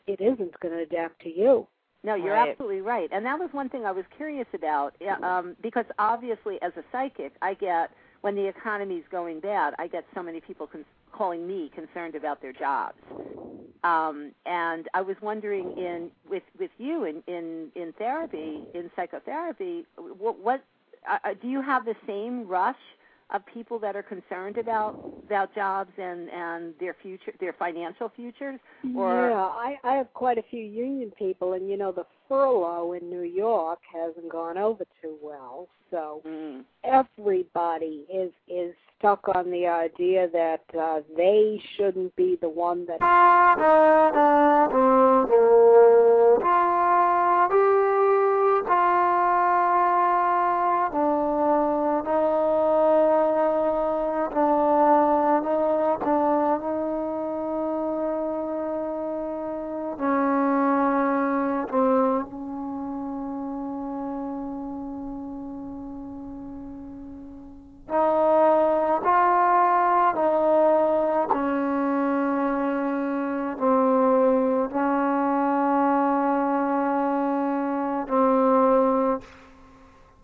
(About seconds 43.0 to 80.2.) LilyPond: \new Staff \with { instrumentName = "trombone" } { \time 4/4 \tempo 4 = 53 f'8 dis'8 d'8 c'8 ais4 f'4 | g'4 f'2 d'4 | dis'2 d'4 dis'8 d'8 | dis'2. cis'4~ |
cis'8 c'8 cis'2.~ | cis'2 dis'4 f'4 | dis'4 cis'2 c'4 | cis'2. c'4 | }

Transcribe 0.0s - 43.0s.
it isn't going to adapt to you. No, you're Right. absolutely right. And that was one thing I was curious about um, because obviously, as a psychic, I get when the economy's going bad, I get so many people con- calling me concerned about their jobs. Um, and I was wondering, in with with you in in in therapy, in psychotherapy, what, what uh, uh, do you have the same rush of people that are concerned about about jobs and and their future, their financial futures? Or- yeah, I I have quite a few union people, and you know the furlough in New York hasn't gone over too well. So Mm. everybody is is stuck on the idea that uh, they shouldn't be the one that